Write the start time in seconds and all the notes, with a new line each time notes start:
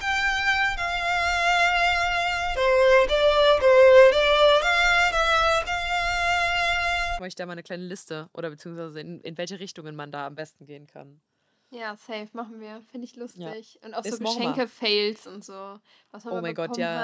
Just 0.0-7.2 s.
0.00 G5
0.76 F5
2.56 C5
3.08 D5
3.61 C5
4.12 D5
4.62 F5
5.12 E5
5.66 F5